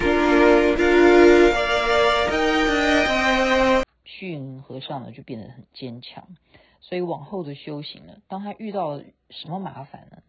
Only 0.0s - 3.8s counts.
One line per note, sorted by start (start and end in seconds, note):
0.00 0.76 A#3
0.00 0.77 D4
0.00 0.76 F4
0.00 0.75 A#4
0.77 1.51 D4
0.77 1.53 F4
0.77 1.54 A#4
0.77 2.31 F5
1.51 2.28 A#3
1.51 3.06 A#4
1.51 2.29 D5
2.29 2.67 D#4
2.29 3.83 D#5
2.29 3.83 G5
2.67 3.06 D4
3.06 3.83 C4
3.06 3.83 C5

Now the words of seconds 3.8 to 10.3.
虚云和尚呢就变得很坚强。所以往后的修行呢，当他遇到什么麻烦呢？